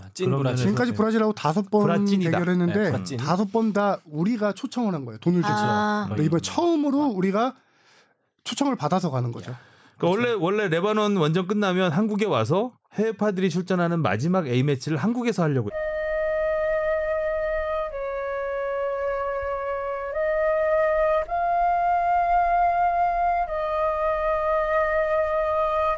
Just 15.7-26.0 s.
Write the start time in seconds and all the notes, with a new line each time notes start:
15.70 D#5
17.90 C#5
20.12 D#5
21.27 F5
23.47 D#5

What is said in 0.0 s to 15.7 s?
찐 그런 브라질 지금까지 브라질하고 다섯 번 브라찐이다. 대결했는데 네. 다섯 번 다 우리가 초청을 한 거예요. 돈을 주죠. 아. 이번 처음으로 우리가 초청을 받아서 가는 거죠. 그러니까 원래 원래 레바논 원정 끝나면 한국에 와서 해외파들이 출전하는 마지막 A 매치를 한국에서 하려고